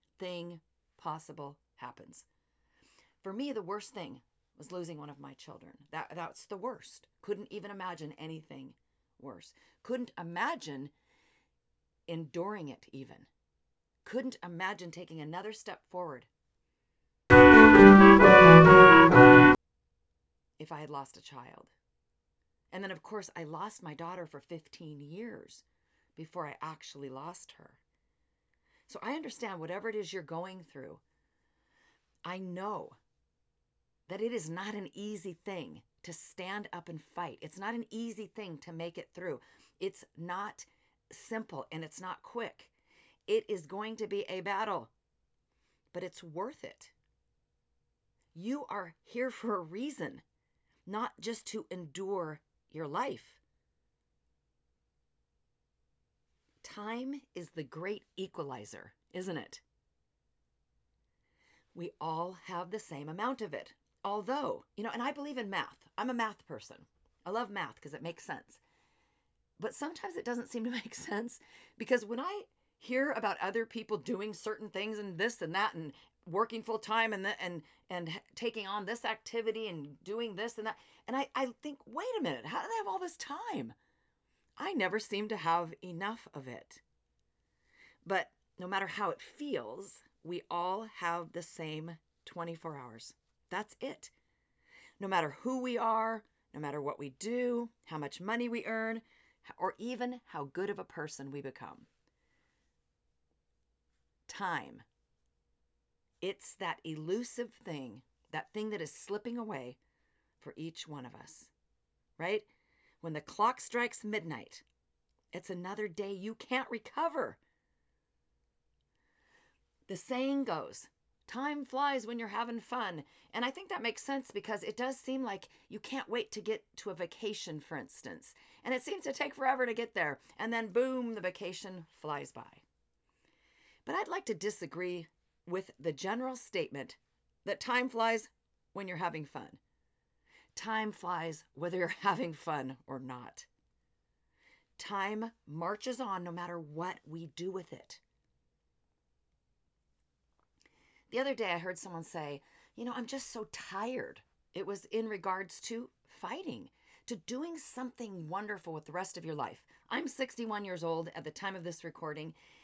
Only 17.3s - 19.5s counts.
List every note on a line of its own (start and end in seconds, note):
17.30 17.52 B3
17.30 17.97 D4
17.30 17.72 F#4
17.30 17.98 B4
17.52 17.74 A3
17.73 18.22 G3
17.73 18.18 G4
17.97 18.20 E4
17.97 18.21 C#5
18.18 18.87 F#4
18.18 18.63 B4
18.18 18.66 D5
18.24 18.43 F#3
18.43 18.66 E3
18.64 19.13 F#3
18.64 19.10 A#4
18.64 19.12 C#5
18.87 19.10 E4
19.10 19.55 B2
19.10 19.55 D4
19.10 19.55 F#4
19.10 19.55 B4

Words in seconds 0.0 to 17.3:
thing possible happens. For me, the worst thing was losing one of my children. That that's the worst. Couldn't even imagine anything worse. Couldn't imagine enduring it even. Couldn't imagine taking another step forward